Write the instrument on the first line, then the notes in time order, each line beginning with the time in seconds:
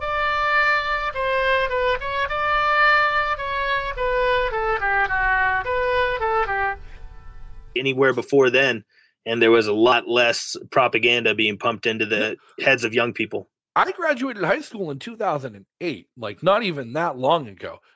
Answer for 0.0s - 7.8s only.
oboe
0.00 D5
1.14 C5
1.69 B4
2.00 C#5
2.29 D5
3.37 C#5
3.96 B4
4.51 A4
4.80 G4
5.08 F#4
5.64 B4
6.20 A4
6.46 G4